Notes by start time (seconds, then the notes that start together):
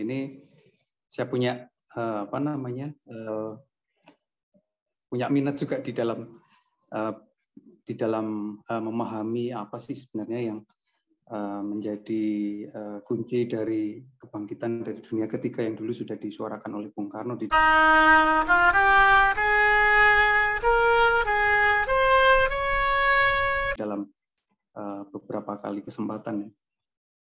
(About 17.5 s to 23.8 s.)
17.51 D#4
18.47 F4
18.72 G4
19.36 G#4
20.62 A#4
21.25 G#4
21.87 C5
22.49 C#5